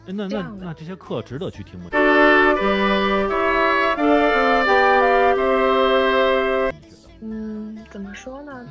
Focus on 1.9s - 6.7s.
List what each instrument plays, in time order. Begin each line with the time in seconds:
1.91 bassoon D4, clarinet F#4, oboe A4, flute D5
2.55 bassoon G3, clarinet G4, oboe B4
3.28 bassoon E4, oboe C#5, flute E5
3.95 bassoon D4, clarinet A4, oboe D5, flute F5
4.33 bassoon C4
4.65 bassoon B3, clarinet G4, flute G5
5.00 flute F5
5.35 bassoon C4, oboe C5, flute E5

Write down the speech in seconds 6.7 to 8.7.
你觉得？嗯，怎么说呢？